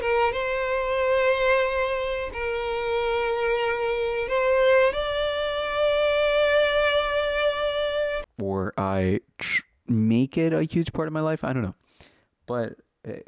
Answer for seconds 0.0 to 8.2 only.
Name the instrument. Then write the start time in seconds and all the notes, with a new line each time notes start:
violin
0.00 A#4
0.32 C5
2.33 A#4
4.28 C5
4.93 D5